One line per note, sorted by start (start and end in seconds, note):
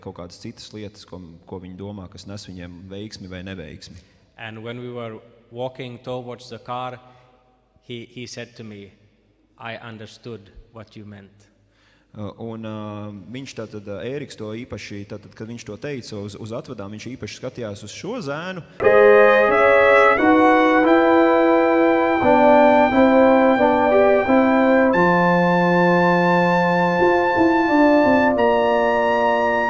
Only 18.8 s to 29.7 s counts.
18.80 19.48 G#3
18.80 20.17 G#4
18.80 19.47 C5
18.80 19.50 D#5
19.47 20.16 C#4
19.47 20.16 C#5
19.47 20.17 E5
20.16 20.85 D#4
20.16 20.83 F#4
20.16 22.21 B4
20.16 20.85 F#5
20.83 22.19 E4
20.83 22.21 E4
20.83 24.92 G5
22.21 22.90 B3
22.21 22.91 D4
22.21 22.90 D5
22.91 23.57 C4
22.91 23.58 E4
22.91 23.57 C5
23.57 24.25 B3
23.57 23.91 D4
23.57 24.26 D5
23.91 24.25 G4
24.26 24.93 C4
24.26 24.95 E4
24.26 27.67 C5
24.92 26.98 F3
24.92 29.70 F4
24.92 28.33 A5
27.00 27.34 F4
27.36 27.69 E4
27.67 28.04 D4
27.67 29.70 D5
28.04 28.35 C4
28.35 29.70 A#3
28.35 29.70 A#5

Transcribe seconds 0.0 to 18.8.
kaut kādas citas lietas, ko, ko viņi domā, kas nes viņiem veiksmi vai neveiksmi. And when we were walking towards the car, he, he said to me, I understood what you meant. Uh, Un, uh, viņš tātad, Ēriks to īpaši, tātad, kad viņš to teica uz, uz atvadām, viņš īpaši skatījās uz šo zēnu,